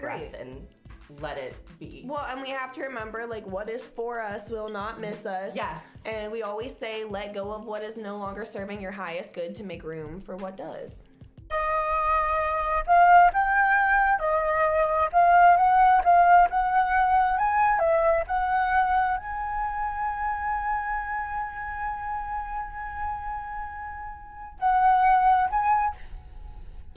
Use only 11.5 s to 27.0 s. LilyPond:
\new Staff \with { instrumentName = "flute" } { \time 4/4 \tempo 4 = 133 dis''2. f''4 | g''2 dis''2 | f''4 fis''4 f''4 fis''4~ | fis''4 gis''4 e''4 fis''4~ |
fis''4 gis''2.~ | gis''1~ | gis''1~ | gis''4 fis''2 gis''4 | }